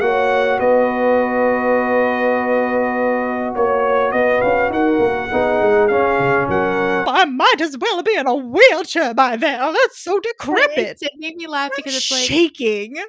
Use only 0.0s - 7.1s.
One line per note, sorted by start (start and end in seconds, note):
0.00 0.59 A#3
0.00 5.31 F#4
0.00 0.58 C#5
0.00 0.59 F#5
0.58 3.54 B3
0.58 3.53 B4
0.58 3.54 D#5
3.54 4.12 A#3
3.54 4.11 C#5
3.54 4.13 C#5
4.11 4.42 B3
4.11 4.72 B4
4.11 4.41 D#5
4.41 4.69 C#4
4.41 4.70 F5
4.69 4.98 D#4
4.69 5.31 A#4
4.69 5.87 F#5
4.99 5.28 A#3
5.31 5.61 B3
5.31 5.90 D#4
5.31 6.48 G#4
5.61 5.91 G#3
5.87 7.06 C#4
5.87 6.18 C#4
5.87 6.46 F5
6.18 6.48 C#3
6.48 7.06 F#3
6.48 7.06 A#4
6.48 7.06 F#5